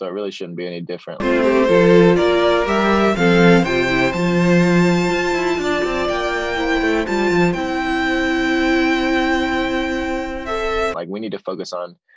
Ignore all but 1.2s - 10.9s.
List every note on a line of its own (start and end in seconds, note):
1.20 1.69 A3
1.20 1.68 C4
1.20 1.43 F4
1.20 2.16 C5
1.43 1.66 G4
1.66 2.17 F3
1.66 2.65 F4
1.66 2.15 A4
2.16 2.66 A#3
2.16 3.14 A#4
2.16 2.64 D5
2.65 3.15 G3
2.65 3.14 G4
2.65 3.16 E5
3.16 3.63 F3
3.16 3.65 C4
3.16 3.62 A4
3.16 3.64 F5
3.62 4.12 C3
3.62 3.88 F4
3.62 5.57 C5
3.62 4.12 G5
3.88 4.12 E4
4.12 5.11 F3
4.12 6.56 F4
4.12 6.07 A5
5.11 5.34 F4
5.34 5.58 E4
5.58 5.82 D4
5.58 6.55 D5
5.84 6.08 C4
6.08 6.81 A#3
6.08 7.06 G5
6.55 7.05 E4
6.55 10.94 C5
6.81 7.06 A3
7.06 7.30 G3
7.06 7.55 F4
7.06 7.52 A5
7.30 7.54 F3
7.52 10.94 C4
7.52 10.47 E4
7.52 10.45 G5
10.45 10.94 A4
10.45 10.94 E5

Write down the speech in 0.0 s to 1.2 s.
So it really shouldn't be any different.